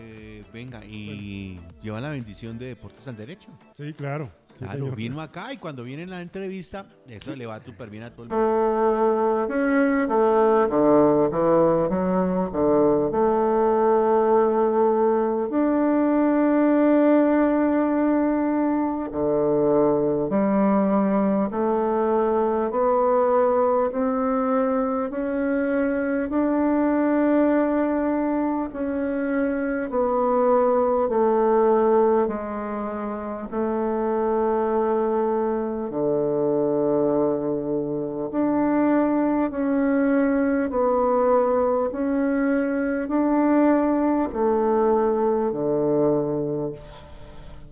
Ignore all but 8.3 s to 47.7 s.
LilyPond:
\new Staff \with { instrumentName = "bassoon" } { \time 4/4 \tempo 4 = 50 a4 cis'8 a8 d8 e8 fis8 d8 | a2 d'2~ | d'4 d4 g4 a4 | b4 c'4 cis'4 d'4~ |
d'4 cis'4 b4 a4 | gis4 a2 d4~ | d4 d'4 cis'4 b4 | cis'4 d'4 a4 d4 | }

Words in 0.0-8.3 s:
Eh, venga, y lleva la bendición de Deportes al Derecho. Sí, claro. Sí, Claro, señor. vino acá y cuando viene la entrevista, eso le va súper bien a todo el